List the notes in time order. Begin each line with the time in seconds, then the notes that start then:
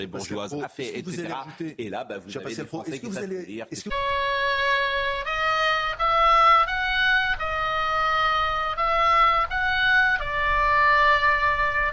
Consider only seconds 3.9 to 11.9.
3.90 C#5
5.25 D#5
5.99 E5
6.66 F#5
7.39 D#5
8.76 E5
9.50 F#5
10.19 D5